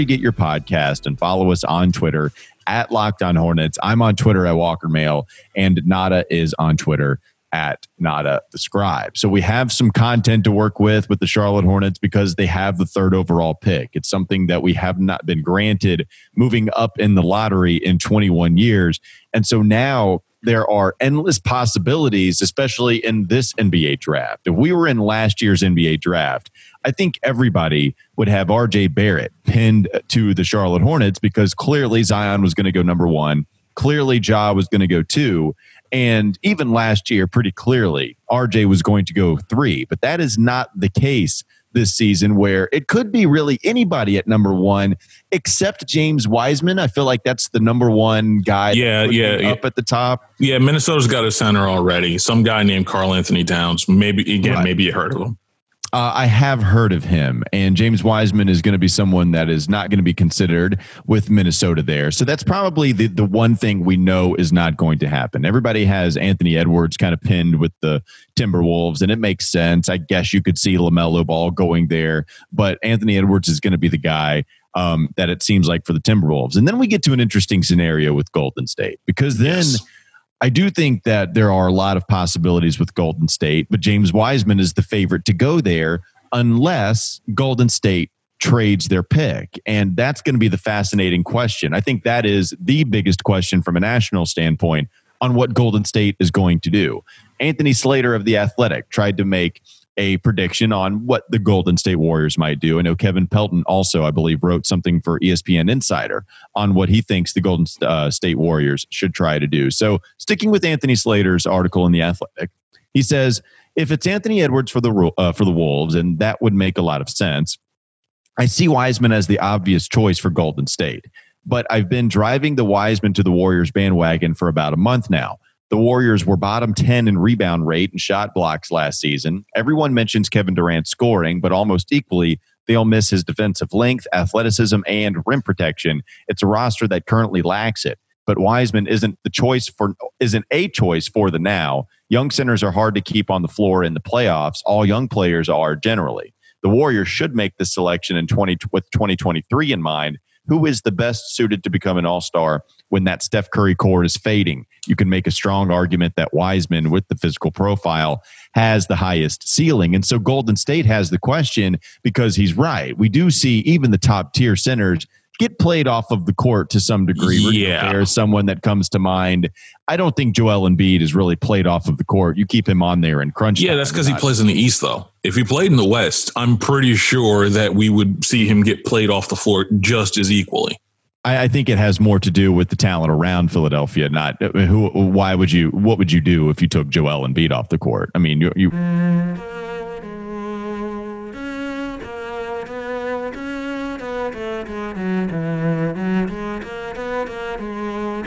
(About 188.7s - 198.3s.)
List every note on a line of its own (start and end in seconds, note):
188.70 189.36 F3
189.36 190.02 A#3
190.02 191.33 G#3
191.33 191.99 C#4
192.03 192.67 A#3
192.67 193.32 B3
193.34 193.99 C#4
193.99 194.32 B3
194.33 194.66 A3
194.66 194.95 G#3
194.95 195.28 F#3
195.30 195.95 E3
195.95 196.28 F#3
196.29 196.62 G#3
196.62 196.95 A#3
196.95 197.27 B3
197.27 197.58 A#3
197.58 198.24 G#3